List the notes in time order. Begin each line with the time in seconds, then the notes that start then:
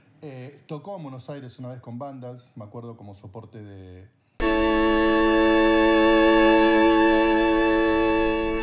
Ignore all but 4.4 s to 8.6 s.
4.40 A3 E4 C#5 A5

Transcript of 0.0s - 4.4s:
Eh, tocó en Buenos Aires una vez con Vandals, me acuerdo como soporte de,